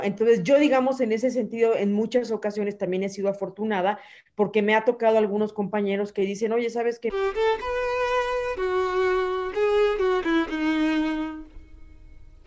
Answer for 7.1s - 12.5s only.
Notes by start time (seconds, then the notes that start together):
7.10 G4
7.34 A4
7.60 B4
8.56 F#4
9.54 G#4
9.99 F#4
10.24 E4
10.49 D#4